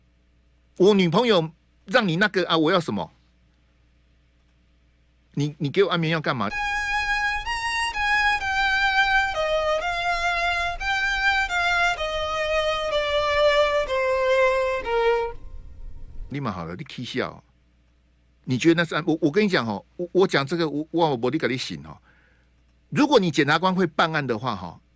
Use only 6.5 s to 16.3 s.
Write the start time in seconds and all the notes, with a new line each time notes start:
6.50 G#5
7.45 A#5
7.93 G#5
8.40 G5
9.34 D#5
9.81 F5
10.79 G5
11.48 F5
11.97 D#5
12.91 D5
13.87 C5
14.84 A#4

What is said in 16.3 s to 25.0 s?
立马好了，你气笑。你觉得那是安？我我跟你讲哦，我我讲这个，我我我得给你醒哦。如果你检察官会办案的话，哈，